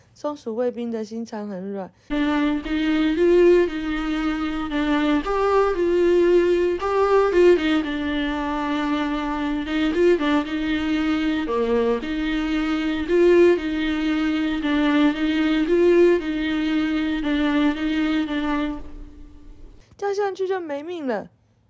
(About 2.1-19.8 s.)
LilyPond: \new Staff \with { instrumentName = "viola" } { \time 4/4 \tempo 4 = 115 d'4 dis'4 f'4 dis'4~ | dis'4 d'4 g'4 f'4~ | f'4 g'4 f'8 dis'8 d'4~ | d'2~ d'8 dis'8 f'8 d'8 |
dis'2 ais4 dis'4~ | dis'4 f'4 dis'2 | d'4 dis'4 f'4 dis'4~ | dis'4 d'4 dis'4 d'4 | }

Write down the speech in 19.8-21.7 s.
掉下去就没命了。